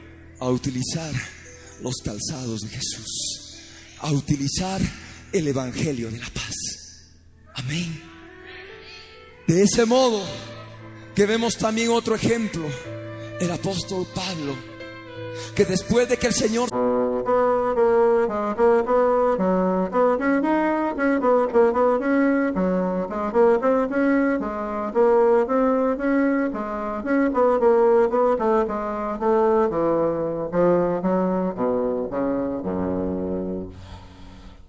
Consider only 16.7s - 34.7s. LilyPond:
\new Staff \with { instrumentName = "bassoon" } { \time 4/4 \tempo 4 = 113 b,4 b4 ais4 gis8 ais8 | b4 fis4 b8 cis'8 dis'4 | cis'8 b8 ais8 b8 cis'4 fis4 | gis8 ais8 c'8 cis'4 gis4 ais8~ |
ais8 c'4 cis'4 gis4 cis'8 | b8 ais4 b8 a8 gis4 a8~ | a8 e4. f4 fis4 | b,4 cis4 fis,2 | }